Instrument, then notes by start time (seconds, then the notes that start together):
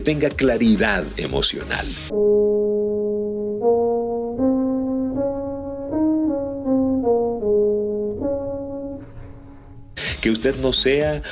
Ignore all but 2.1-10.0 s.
tuba
2.10 G#3
3.61 A#3
4.38 C4
5.14 C#4
5.91 D#4
6.27 C#4
6.64 C4
7.02 A#3
7.40 G#3
8.20 C#4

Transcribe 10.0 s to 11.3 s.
que usted no sea